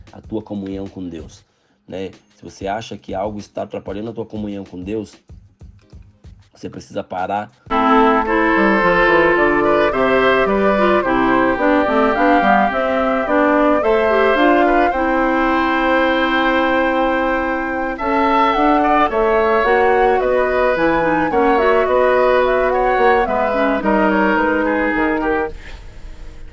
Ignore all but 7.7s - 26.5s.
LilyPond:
<<
  \new Staff \with { instrumentName = "flute" } { \time 4/4 \tempo 4 = 108 a'4 c''2 d''4 | e''4 d''4 c''4 d''4 | f''4 e''4 d''4 e''4 | f''4 g''2.~ |
g''2~ g''8 a''4 fis''8~ | fis''8 e''4 fis''4 dis''4 gis''8~ | gis''8 fis''8 e''8 dis''4 e''8 fis''4 | e''4 dis''8 cis''8 b'4 ais'4 | }
  \new Staff \with { instrumentName = "oboe" } { \time 4/4 e'4 a'2~ a'8 b'8 | c''4 b'4 g'2~ | g'2. c''4~ | c''8 b'8 c''2.~ |
c''2~ c''8 e''4. | d''8 cis''2 b'4.~ | b'8 cis''4 b'4. cis''4 | b'4 ais'4. gis'4 g'8 | }
  \new Staff \with { instrumentName = "clarinet" } { \time 4/4 c'4 e'4 f'2 | g'4. f'8 e'4 d'8 c'8 | d'8 b8 c'4 d'4 a'8 g'8 | f'4 e'2.~ |
e'2~ e'8 a'4.~ | a'4. fis'2 e'8 | dis'8 cis'8 fis'2. | b8 cis'8 dis'2. | }
  \new Staff \with { instrumentName = "bassoon" } { \time 4/4 a4. g8 f8 e8 d4 | c4 g4 c4 b8 a8 | b8 g8 c'4 b4 a4 | d'4 c'2.~ |
c'2~ c'8 cis'4 d'8~ | d'8 a4 ais4 b4 e8~ | e8 ais4 b2 ais8 | gis4 g4 gis4 dis4 | }
>>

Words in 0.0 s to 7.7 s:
a tua comunhão com Deus né? Se você acha que algo está atrapalhando a tua comunhão com Deus, Você precisa parar